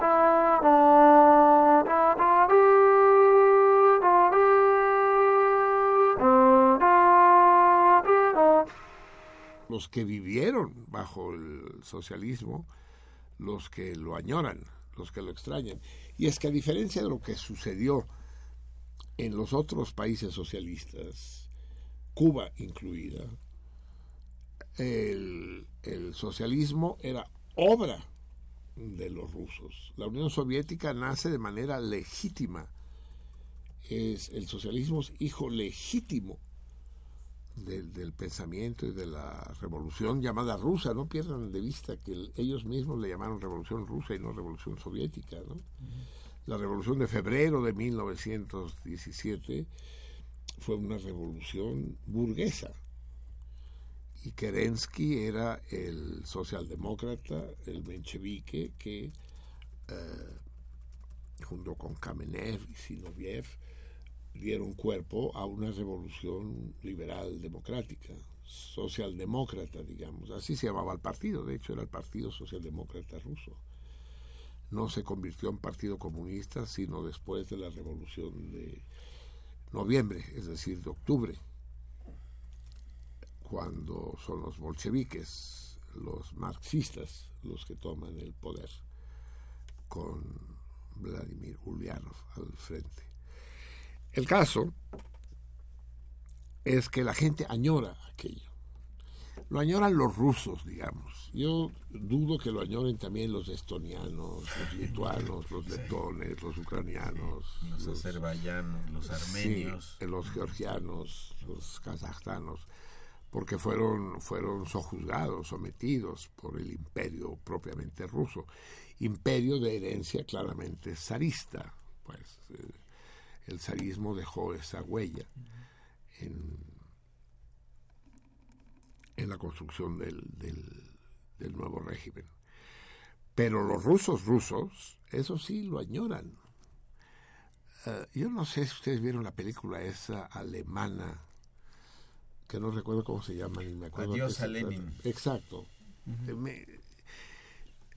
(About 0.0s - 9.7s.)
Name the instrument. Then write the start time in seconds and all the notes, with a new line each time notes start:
trombone
0.00 E4
0.61 D4
1.86 E4
2.18 F4
2.48 G4
4.01 F4
4.31 G4
6.19 C4
6.80 F4
8.04 G4
8.34 D#4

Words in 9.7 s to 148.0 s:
los que vivieron bajo el socialismo los que lo añoran que lo extrañan. Y es que a diferencia de lo que sucedió en los otros países socialistas, Cuba incluida, el, el socialismo era obra de los rusos. La Unión Soviética nace de manera legítima. Es, el socialismo es hijo legítimo del, pensamiento y de la revolución llamada rusa. No pierdan de vista que ellos mismos le llamaron revolución rusa y no revolución soviética. ¿no? La revolución de febrero de 1917 fue una revolución burguesa. Y Kerensky era el socialdemócrata, el menchevique, que eh, junto con Kamenev y Sinoviev dieron cuerpo a una revolución liberal democrática, socialdemócrata, digamos. Así se llamaba el partido, de hecho era el Partido Socialdemócrata Ruso. No se convirtió en Partido Comunista sino después de la revolución de noviembre, es decir, de octubre, cuando son los bolcheviques, los marxistas, los que toman el poder, con Vladimir Ulyanov al frente. El caso es que la gente añora aquello. Lo añoran los rusos, digamos. Yo dudo que lo añoren también los estonianos, los lituanos, los letones, los ucranianos, los, azerbaiyanos, los armenios, los georgianos, los kazajstanos, porque fueron fueron sojuzgados, sometidos por el imperio propiamente ruso, imperio de herencia claramente zarista, pues. Eh, el zarismo dejó esa huella en, en la construcción del, del, nuevo régimen. Pero los rusos rusos, eso sí, lo añoran. Eh, yo no sé si ustedes vieron la película esa alemana, que no recuerdo cómo se llama, ni me acuerdo. Adiós a Lenin. Exacto.